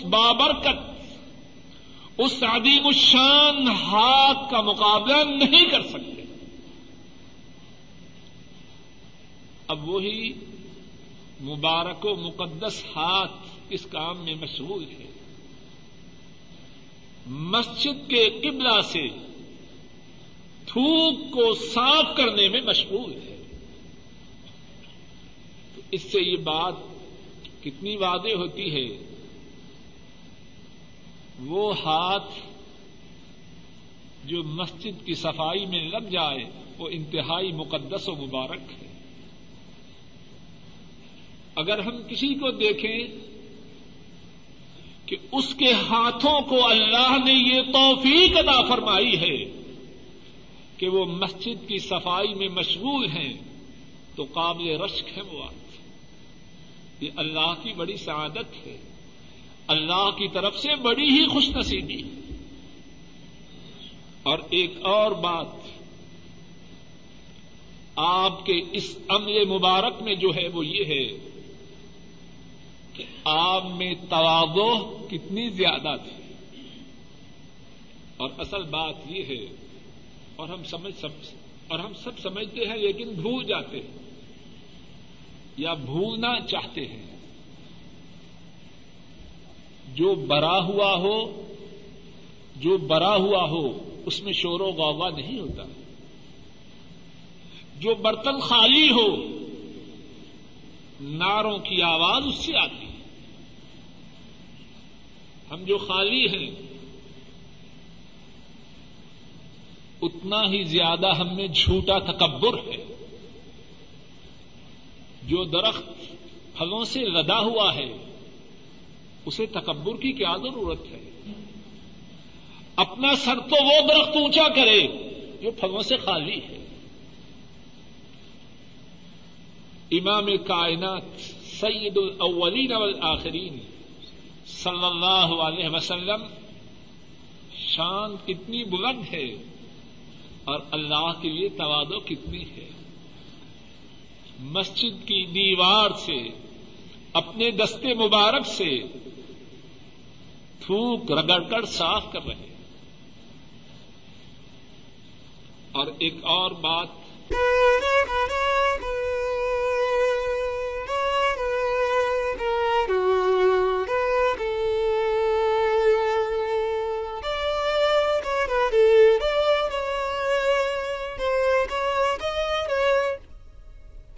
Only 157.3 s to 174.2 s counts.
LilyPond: \new Staff \with { instrumentName = "violin" } { \time 4/4 \tempo 4 = 121 b'4 cis''8 b'8 cis''4 b'4~ | b'2.~ b'16 cis''8.~ | cis''16 b'2 ais'4 fis'8.~ | fis'4~ fis'16 b'4 a'4.~ a'16~ |
a'1 | d''2 cis''8 b'8 a'4 | d''4 cis''2. | c''4 cis''4 dis''4 cis''4 | }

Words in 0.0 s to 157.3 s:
بابرکت، اس عدیم الشان ہاتھ کا مقابلہ نہیں کر سکتے۔ اب وہی مبارک و مقدس ہاتھ اس کام میں مشغول ہے۔ مسجد کے قبلہ سے تھوک کو صاف کرنے میں مشغول ہے۔ تو اس سے یہ بات کتنی واضح ہوتی ہے۔ وہ ہاتھ جو مسجد کی صفائی میں لگ جائے وہ انتہائی مقدس و مبارک ہے۔ اگر ہم کسی کو دیکھیں کہ اس کے ہاتھوں کو اللہ نے یہ توفیق ادا فرمائی ہے کہ وہ مسجد کی صفائی میں مشغول ہیں، تو قابل رشک ہے وہ بات یہ اللہ کی بڑی سعادت ہے۔ اللہ کی طرف سے بڑی ہی خوش نصیبی۔ اور ایک اور بات، آپ کے اس عمل مبارک میں جو ہے وہ یہ ہے کہ آپ میں توازو کتنی زیادہ تھی۔ اور اصل بات یہ ہے، اور ہم سمجھ سب، اور ہم سب سمجھتے ہیں لیکن بھول جاتے ہیں، یا بھولنا چاہتے ہیں۔ جو برا ہوا ہو، جو برا ہوا ہو، اس میں شور و غوغا نہیں ہوتا۔ جو برتن خالی ہو ناروں کی آواز اس سے آتی۔ ہے ہم جو خالی ہیں، اتنا ہی زیادہ ہم میں جھوٹا تکبر ہے۔ جو درخت پھلوں سے لدا ہوا ہے، اسے تکبر کی کیا ضرورت ہے؟ اپنا سر تو وہ درخت اونچا کرے جو پھلوں سے خالی ہے۔ امام کائنات سید الاولین والآخرین صلی اللہ علیہ وسلم، شان کتنی بلند ہے اور اللہ کے لیے توادو کتنی ہے۔ مسجد کی دیوار سے، اپنے دستے مبارک سے تھوک رگڑ کر صاف کر رہے اور ایک اور بات